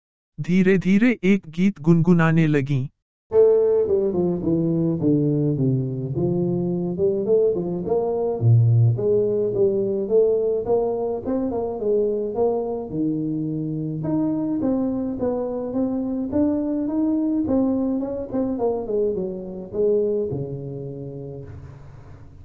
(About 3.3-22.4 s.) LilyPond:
\new Staff \with { instrumentName = "tuba" } { \time 4/4 \tempo 4 = 106 a4 g8 f8 e4 d4 | c4 f4. g8 a8 f8 | ais4 ais,4 gis4 g4 | a4 ais4 c'8 ais8 gis4 |
ais4 dis2 dis'4 | c'4 b4 c'4 d'4 | dis'4 c'4 cis'8 c'8 ais8 gis8 | fis4 gis4 cis2 | }